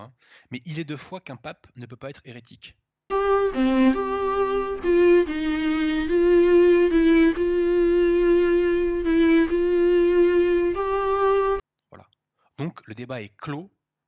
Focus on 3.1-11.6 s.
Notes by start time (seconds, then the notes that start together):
3.10 G4
3.54 C4
3.94 G4
4.83 F4
5.26 D#4
6.08 F4
6.90 E4
7.36 F4
9.04 E4
9.49 F4
10.74 G4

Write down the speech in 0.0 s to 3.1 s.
Hein. Mais il est de foi qu'un pape ne peut pas être hérétique.